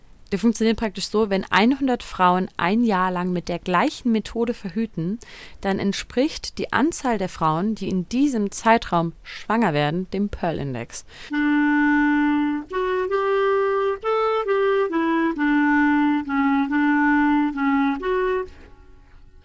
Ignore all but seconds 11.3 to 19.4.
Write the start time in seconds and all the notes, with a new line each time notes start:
11.30 D4
12.70 F#4
13.08 G4
14.02 A4
14.45 G4
14.89 E4
15.35 D4
16.25 C#4
16.68 D4
17.53 C#4
18.00 F#4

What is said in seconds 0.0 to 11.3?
der funktioniert praktisch so, wenn 100 Frauen ein Jahr lang mit der gleichen Methode verhüten, dann entspricht die Anzahl der Frauen, die in diesem Zeitraum schwanger werden, dem Pearl-Index.